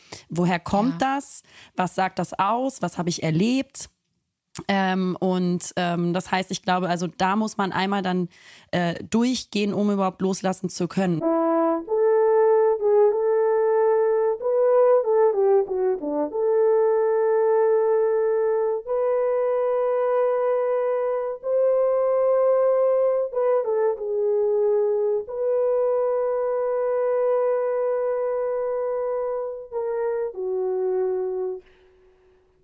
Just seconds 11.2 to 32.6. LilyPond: \new Staff \with { instrumentName = "horn" } { \time 4/4 \tempo 4 = 94 e'4 a'4. gis'8 a'4~ | a'4 b'4 a'8 g'8 fis'8 d'8 | a'1 | b'1 |
c''2. b'8 a'8 | gis'2 b'2~ | b'1~ | b'4 ais'4 fis'2 | }